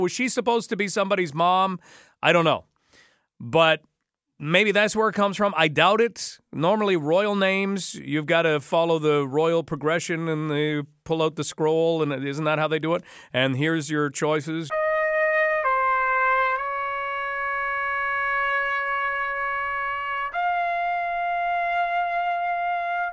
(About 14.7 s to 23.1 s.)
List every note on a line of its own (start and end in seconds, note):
14.70 15.63 D#5
15.63 16.57 C5
16.57 20.32 C#5
20.32 23.13 F5